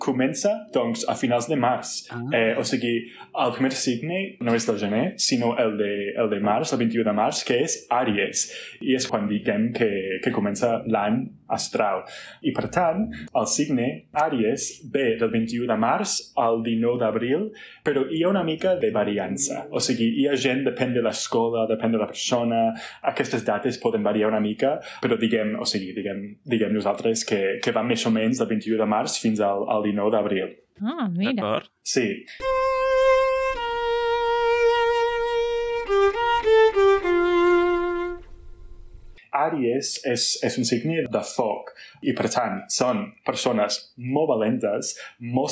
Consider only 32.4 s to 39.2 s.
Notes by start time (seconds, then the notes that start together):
32.40 C5
33.55 A#4
35.86 G4
36.14 A#4
36.44 A4
36.73 G4
37.02 F4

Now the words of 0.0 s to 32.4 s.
comença, doncs, a finals de març. Ah. Eh, o sigui, el primer signe no és del gener, sinó el de, el de març, el 21 de març, que és Àries. I és quan diguem que, que comença l'any astral. I, per tant, el signe Àries ve del 21 de març al 19 d'abril, però hi ha una mica de variança. O sigui, hi ha gent, depèn de l'escola, depèn de la persona, aquestes dates poden variar una mica, però diguem, o sigui, diguem, diguem nosaltres que, que va més o menys del 21 de març fins al, al 19 d'abril. Ah, mira. d'acord. Sí,